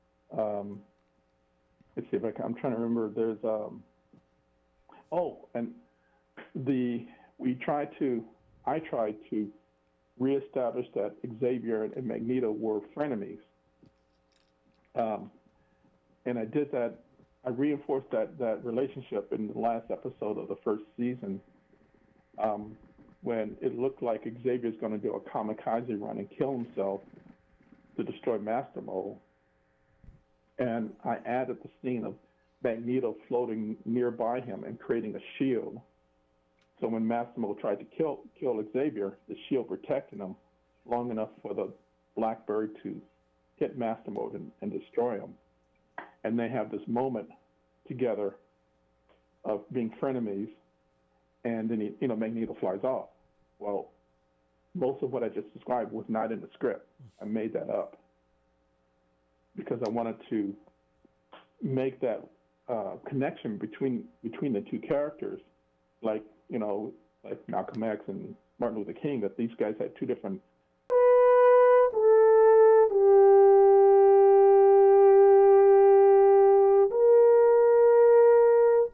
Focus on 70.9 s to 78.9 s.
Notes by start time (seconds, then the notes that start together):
70.90 B4
71.92 A4
72.90 G4
76.90 A#4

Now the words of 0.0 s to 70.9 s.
Um, let's see if I can, I'm trying to remember. There's um, oh, and the we tried to I tried to reestablish that Xavier and Magneto were frenemies. Um, and I did that. I reinforced that that relationship in the last episode of the first season, um, when it looked like Xavier's going to do a kamikaze run and kill himself to destroy Master Mold. And I added the scene of Magneto floating nearby him and creating a shield. So when Master Mold tried to kill kill Xavier, the shield protected him long enough for the Blackbird to hit Master Mold and, and destroy him. And they have this moment together of being frenemies, and then he, you know Magneto flies off. Well, most of what I just described was not in the script. I made that up because I wanted to make that uh, connection between between the two characters, like you know, like Malcolm X and Martin Luther King, that these guys had two different